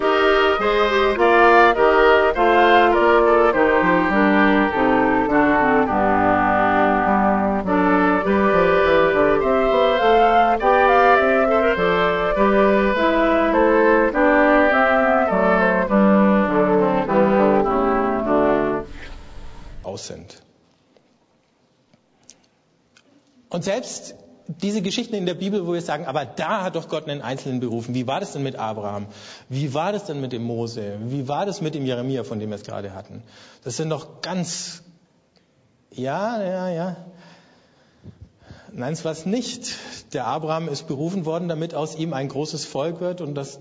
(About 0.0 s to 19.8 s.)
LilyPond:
<<
  \new Staff \with { instrumentName = "flute" } { \time 4/4 \tempo 4 = 102 dis''2 f''4 dis''4 | f''4 d''4 c''4 ais'4 | a'2 g'2~ | g'4 d''2. |
e''4 f''4 g''8 f''8 e''4 | d''2 e''4 c''4 | d''4 e''4 d''8 c''8 b'4 | a'4 g'2 fis'4 | }
  \new Staff \with { instrumentName = "oboe" } { \time 4/4 ais'4 c''4 d''4 ais'4 | c''4 ais'8 a'8 g'2~ | g'4 fis'4 d'2~ | d'4 a'4 b'2 |
c''2 d''4. c''8~ | c''4 b'2 a'4 | g'2 a'4 d'4~ | d'8 c'8 b4 e'4 d'4 | }
  \new Staff \with { instrumentName = "clarinet" } { \time 4/4 g'4 gis'8 g'8 f'4 g'4 | f'2 dis'4 d'4 | dis'4 d'8 c'8 b2~ | b4 d'4 g'2~ |
g'4 a'4 g'4. a'16 ais'16 | a'4 g'4 e'2 | d'4 c'8 b8 a4 g4 | fis4 g4 a2 | }
  \new Staff \with { instrumentName = "bassoon" } { \time 4/4 dis'4 gis4 ais4 dis4 | a4 ais4 dis8 f8 g4 | c4 d4 g,2 | g4 fis4 g8 f8 e8 d8 |
c'8 b8 a4 b4 c'4 | f4 g4 gis4 a4 | b4 c'4 fis4 g4 | d4 e8 d8 cis4 d4 | }
>>